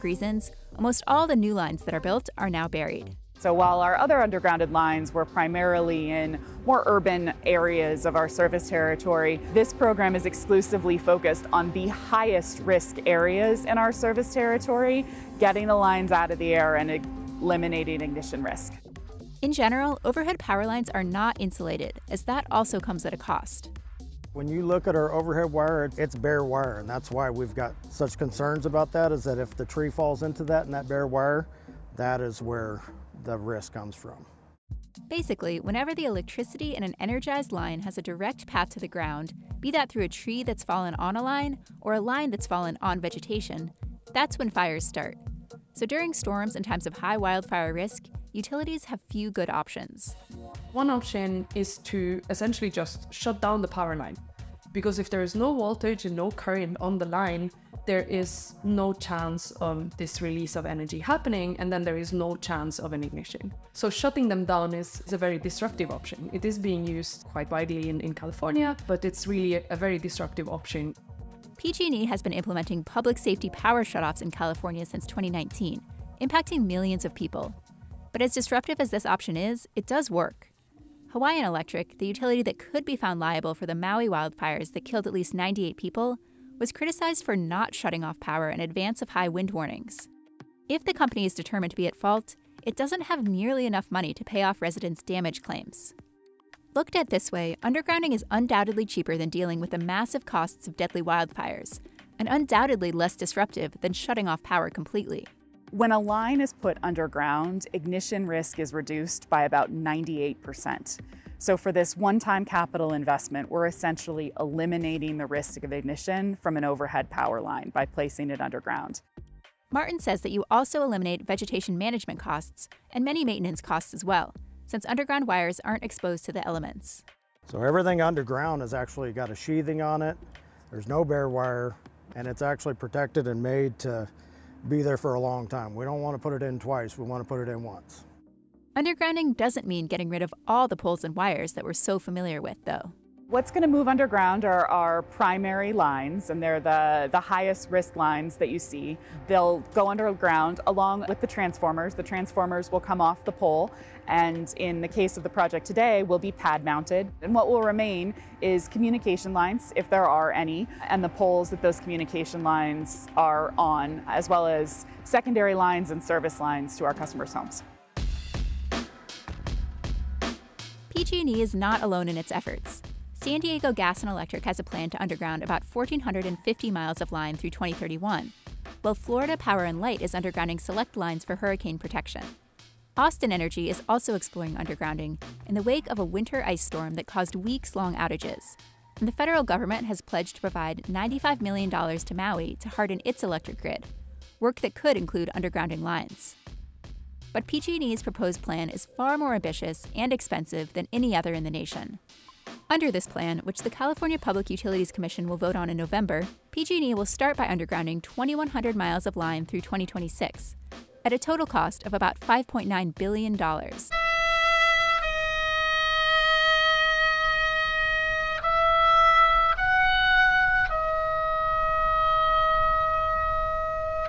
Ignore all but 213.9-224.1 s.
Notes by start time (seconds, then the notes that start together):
213.91 E5
215.01 D#5
218.42 E5
219.57 F#5
220.69 D#5